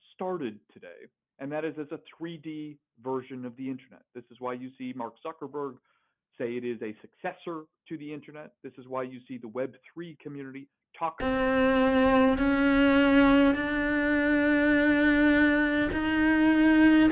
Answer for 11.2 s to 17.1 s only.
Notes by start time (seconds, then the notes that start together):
11.20 C4
12.38 C#4
13.54 D4
15.92 D#4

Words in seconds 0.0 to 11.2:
started today. And that is as a 3D version of the internet. This is why you see Mark Zuckerberg say it is a successor to the internet. This is why you see the Web3 community talk